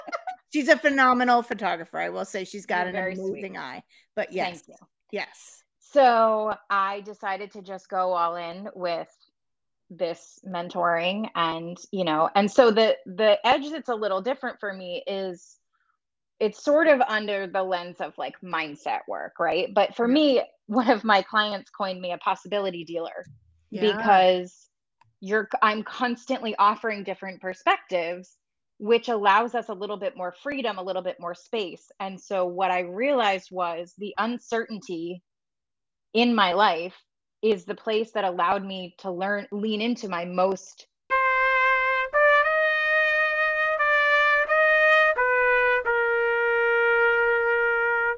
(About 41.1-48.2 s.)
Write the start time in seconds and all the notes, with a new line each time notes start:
41.10 C5
42.13 D5
42.43 D#5
43.78 D5
44.47 D#5
45.16 B4
45.85 A#4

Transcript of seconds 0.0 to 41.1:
she's a phenomenal photographer. I will say she's got You're an amazing sweet. eye. But yes, yes. So I decided to just go all in with this mentoring and you know and so the the edge that's a little different for me is it's sort of under the lens of like mindset work right but for me one of my clients coined me a possibility dealer yeah. because you're i'm constantly offering different perspectives which allows us a little bit more freedom, a little bit more space. And so, what I realized was the uncertainty in my life is the place that allowed me to learn, lean into my most